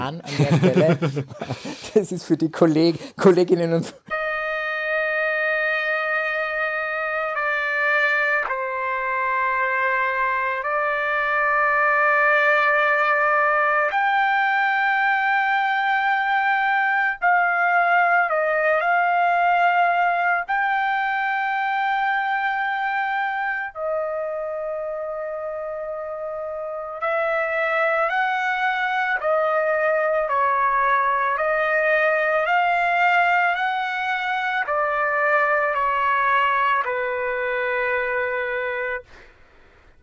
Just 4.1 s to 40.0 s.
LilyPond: \new Staff \with { instrumentName = "trumpet" } { \time 4/4 \tempo 4 = 55 dis''2. d''4 | c''2 d''2~ | d''4 g''2. | f''4 dis''8 f''4. g''4~ |
g''2 dis''2~ | dis''4 e''4 fis''4 dis''4 | cis''4 dis''4 f''4 fis''4 | d''4 cis''4 b'2 | }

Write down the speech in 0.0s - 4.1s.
An der Stelle. Das ist für die Kolleg Kolleginnen und